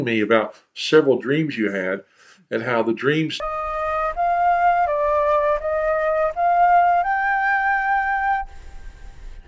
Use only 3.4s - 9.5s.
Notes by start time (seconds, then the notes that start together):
3.40 D#5
4.15 F5
4.86 D5
5.60 D#5
6.35 F5
7.03 G5